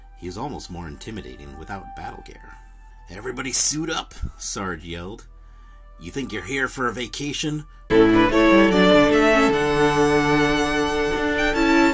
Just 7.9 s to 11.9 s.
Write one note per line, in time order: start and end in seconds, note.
7.90 8.29 A2
7.90 8.10 C#4
7.90 8.29 E4
7.90 8.09 A4
8.12 8.31 D4
8.12 8.31 B4
8.29 8.50 A3
8.29 8.72 E4
8.29 11.93 A4
8.29 8.70 C#5
8.51 8.70 G3
8.70 8.90 F#3
8.70 9.32 D4
8.70 9.11 D5
8.93 9.09 D3
9.09 9.48 A3
9.09 9.52 E5
9.32 9.52 C#4
9.48 11.10 D3
9.48 11.55 D4
9.48 11.35 F#5
11.16 11.54 D4
11.37 11.55 G5
11.54 11.93 C#4
11.54 11.93 E4
11.54 11.93 A5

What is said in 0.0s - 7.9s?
He was almost more intimidating without battle gear. Everybody suit up, Sarge yelled. You think you're here for a vacation?